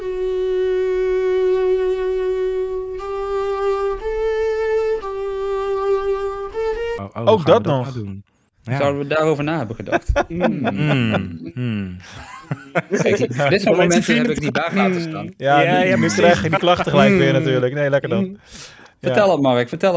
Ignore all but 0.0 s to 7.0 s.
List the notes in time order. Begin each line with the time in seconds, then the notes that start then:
0.00 F#4
2.98 G4
4.00 A4
5.00 G4
6.53 A4
6.75 A#4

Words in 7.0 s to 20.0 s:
oh, oh. Ook dat nog. doen? Ja. Zouden we daarover na hebben gedacht? Mm. Hmm, hmm. Kijk, dit soort momenten heb ik niet daar laten staan. Ja, Ja, nu, ja, nu precies. krijg je die klachten gelijk weer natuurlijk. Nee, lekker dan. Vertel het, Mark. Vertel